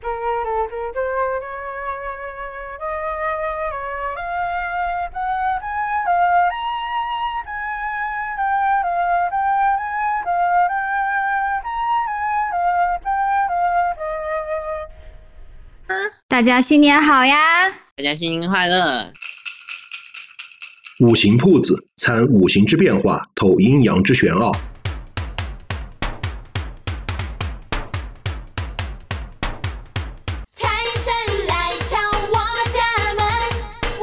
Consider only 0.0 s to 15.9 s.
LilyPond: \new Staff \with { instrumentName = "flute" } { \time 4/4 \tempo 4 = 129 ais'4 a'8 ais'8 c''4 cis''4~ | cis''2 dis''2 | cis''4 f''2 fis''4 | gis''4 f''4 ais''2 |
gis''2 g''4 f''4 | g''4 gis''4 f''4 g''4~ | g''4 ais''4 gis''4 f''4 | g''4 f''4 dis''2 | }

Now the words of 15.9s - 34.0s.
大家新年好呀！大家新年快乐！五行铺子参五行之变化，透阴阳之玄奥。